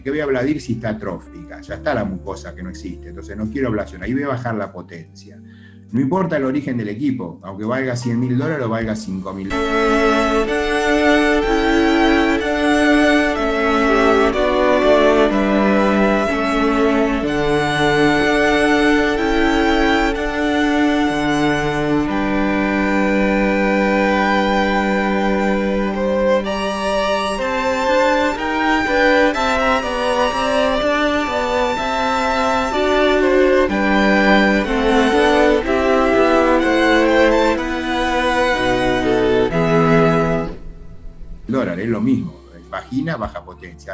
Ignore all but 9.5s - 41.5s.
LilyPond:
<<
  \new Staff \with { instrumentName = "violin" } { \time 4/4 \tempo 4 = 62 e''4 fis''4 g''4 fis''4 | e''4 d''4 e''2 | fis''2 g''4 fis''4~ | fis''4 g''2.~ |
g''4. ais''4 a''4 g''8~ | g''8 a''16 ais''4~ ais''16 a''2~ | a''4 g''4 fis''4 e''4 | fis''8 g''16 a''16 fis''2 e''4 | }
  \new Staff \with { instrumentName = "violin" } { \time 4/4 a'1~ | a'8 g'8 fis'4 b'4 a'4~ | a'1~ | a'4 b'2.~ |
b'4 c''8 d''4 c''4 ais'8 | b'8 e''8 d''2 e''4 | d''8 c''8 b'4 a'4 g'4 | c''4 b'4. a'8 gis'4 | }
  \new Staff \with { instrumentName = "viola" } { \time 4/4 cis'4 d'4 e'4 d'4 | cis'4 d'2 cis'4 | d'2 e'4 d'4~ | d'1~ |
d'4. g'2~ g'8~ | g'1 | fis'4 d'4 c'8 d'8 e'4~ | e'2 dis'4 b4 | }
  \new Staff \with { instrumentName = "cello" } { \time 4/4 a4 d'4 cis'4 d'4 | a4 b8 a8 g4 a4 | d4 d'4 cis'4 d'4 | d4 g2.~ |
g2~ g8 c'8 d'8 dis'8 | d'8 c'8 b8 c'8 d'8 b8 c'4 | d'4 g4 a8 b8 c'8 b8 | a4 b4 b,4 e4 | }
>>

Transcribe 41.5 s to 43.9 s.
dólares, es lo mismo. Vagina, baja potencia.